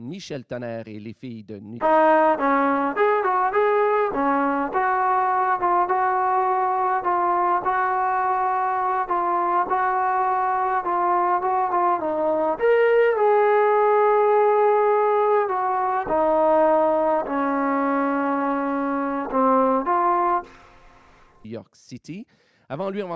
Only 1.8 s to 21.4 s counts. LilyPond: \new Staff \with { instrumentName = "trombone" } { \time 4/4 \tempo 4 = 103 dis'4 cis'4 gis'8 fis'8 gis'4 | cis'4 fis'4. f'8 fis'4~ | fis'4 f'4 fis'2~ | fis'8 f'4 fis'2 f'8~ |
f'8 fis'8 f'8 dis'4 ais'4 gis'8~ | gis'2.~ gis'8 fis'8~ | fis'8 dis'2 cis'4.~ | cis'2 c'4 f'4 | }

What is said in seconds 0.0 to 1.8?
Michel Tonnerre et les filles de New